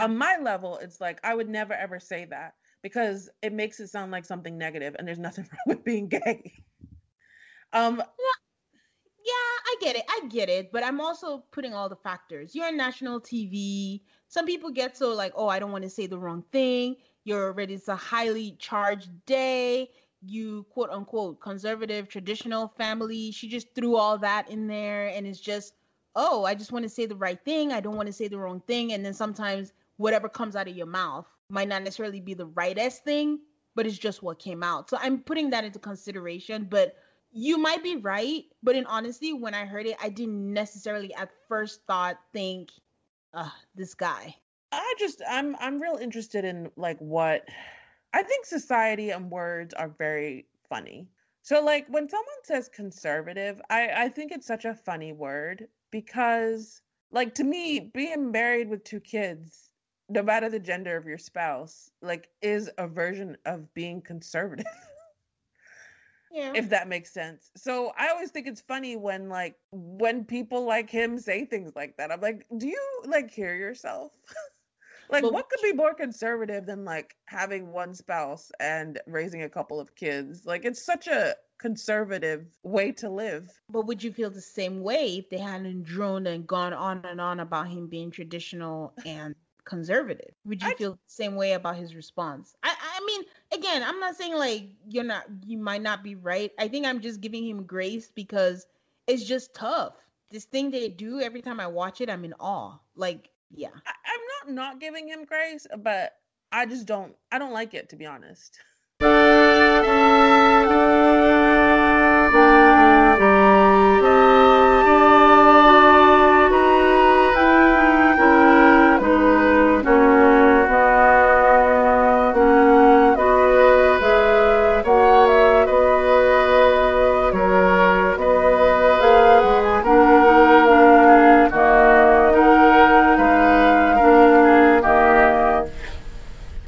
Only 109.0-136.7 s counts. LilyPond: <<
  \new Staff \with { instrumentName = "flute" } { \time 4/4 \tempo 4 = 72 fis''4 a''4 fis''2 | g''4 ais''4 a''2~ | a''4 ais''4 g''2 | b'4 cis''4 dis''2 |
fis''4 dis''4 e''4 fis''8 e''8 | dis''2 cis''4 dis''4 | f''8 fis''16 gis''16 fis''4 f''4 dis''4 | fis''4 f''2 dis''4 | }
  \new Staff \with { instrumentName = "oboe" } { \time 4/4 d''4 e''4 d''2~ | d''2 dis''4 d''4~ | d''4 b'2 ais'4 | b'4 fis'2.~ |
fis'4 b'2 cis''4 | b'2 ais'4 b'4~ | b'4 ais'4. gis'8 fis'4 | ais'4 b'4 ais'8 gis'8 g'4 | }
  \new Staff \with { instrumentName = "clarinet" } { \time 4/4 a'1 | d'4 g'2. | fis'2 e'8 dis'8 e'4 | dis'4 cis'4 b2 |
cis'4 fis'4 gis'4 fis'4~ | fis'1 | gis'4 d'8 dis'8 d'4 ais4 | dis'2 d'4 ais4 | }
  \new Staff \with { instrumentName = "bassoon" } { \time 4/4 d'4 cis'4 d'2 | ais8 a8 g4 c'4 d'4~ | d'4 dis'4 e'4 cis'4 | gis4 ais4 b2 |
ais4 b4 gis4 ais4 | b2 fis4 b4 | ais8 gis8 ais2 dis4~ | dis4 gis4 ais4 dis4 | }
>>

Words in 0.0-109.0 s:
on my level it's like I would never ever say that because it makes it sound like something negative and there's nothing wrong with being gay. Um Yeah, I get it. I get it. But I'm also putting all the factors. You're on national TV. Some people get so like, oh, I don't want to say the wrong thing. You're already, it's a highly charged day. You quote unquote conservative, traditional family. She just threw all that in there and it's just, oh, I just want to say the right thing. I don't want to say the wrong thing. And then sometimes whatever comes out of your mouth might not necessarily be the rightest thing, but it's just what came out. So I'm putting that into consideration. But you might be right, but in honesty, when I heard it, I didn't necessarily at first thought think, uh, this guy. I just I'm I'm real interested in like what I think society and words are very funny. So like when someone says conservative, I I think it's such a funny word because like to me being married with two kids no matter the gender of your spouse like is a version of being conservative Yeah. if that makes sense. So I always think it's funny when like when people like him say things like that. I'm like, do you like hear yourself? like But- what could be more conservative than like having one spouse and raising a couple of kids? Like it's such a conservative way to live. but would you feel the same way if they hadn't droned and gone on and on about him being traditional and conservative? Would you I- feel the same way about his response? I I mean, again, I'm not saying like you're not you might not be right. I think I'm just giving him grace because it's just tough. This thing they do every time I watch it, I'm in awe. Like, yeah. I, I'm not not giving him grace, but I just don't I don't like it to be honest.